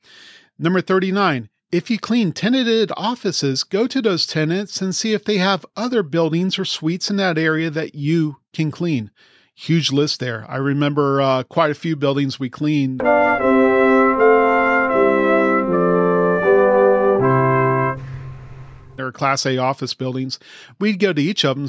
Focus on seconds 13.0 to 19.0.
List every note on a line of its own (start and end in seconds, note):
13.00 13.38 B3
13.00 13.37 D4
13.00 13.38 D5
13.00 13.39 F5
13.37 16.41 C4
13.37 14.16 C4
13.37 14.14 G4
13.37 14.15 E5
14.16 14.92 A3
14.16 14.90 A4
14.16 14.89 F5
14.89 15.66 G3
14.89 15.66 E4
14.89 15.65 E5
15.66 16.42 F3
15.66 16.43 A4
15.66 17.22 D5
16.43 17.18 G3
16.43 17.19 B3
16.43 17.94 G4
17.18 17.94 C3
17.18 17.96 E4
17.18 17.98 C5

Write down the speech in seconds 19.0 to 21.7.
They're Class A office buildings. We'd go to each of them.